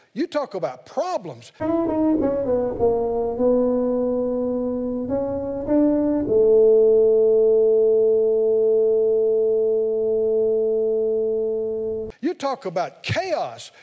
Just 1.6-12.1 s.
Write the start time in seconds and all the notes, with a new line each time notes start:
1.60 E4
1.87 D#4
2.20 C#4
2.45 B3
2.79 A#3
3.37 B3
5.08 C#4
5.66 D4
6.27 A3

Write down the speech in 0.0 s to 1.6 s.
You talk about problems.